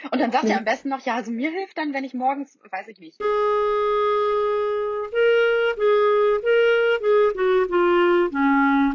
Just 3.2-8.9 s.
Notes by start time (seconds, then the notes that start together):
3.20 G#4
5.11 A#4
5.76 G#4
6.42 A#4
7.00 G#4
7.34 F#4
7.68 F4
8.30 C#4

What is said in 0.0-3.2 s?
Und dann sagt nee. er am besten noch, ja, also mir hilft dann, wenn ich morgens, weiß ich nicht,